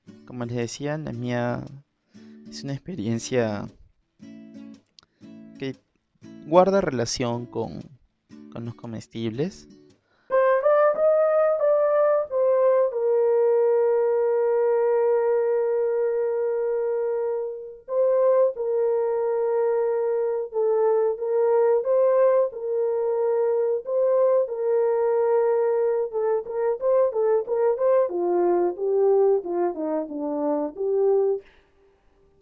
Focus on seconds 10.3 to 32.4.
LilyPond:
\new Staff \with { instrumentName = "horn" } { \time 4/4 \tempo 4 = 91 c''8 d''8 dis''4 d''4 c''4 | ais'1~ | ais'2.~ ais'8 c''8~ | c''8 ais'2. a'8~ |
a'8 ais'4 c''4 ais'4.~ | ais'8 c''4 ais'2~ ais'8 | a'8 ais'8 c''8 a'8 ais'8 c''8 f'4 | g'4 f'8 dis'8 d'4 g'4 | }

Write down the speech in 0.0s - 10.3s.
Como les decía, la mía es una experiencia que guarda relación con, con los comestibles.